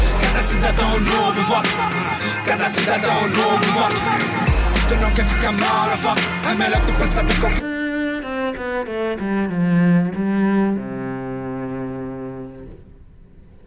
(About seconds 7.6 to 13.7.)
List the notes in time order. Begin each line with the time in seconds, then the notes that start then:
7.60 D4
8.23 C4
8.56 B3
8.86 A3
9.19 G3
9.49 F3
10.15 G3
10.76 C3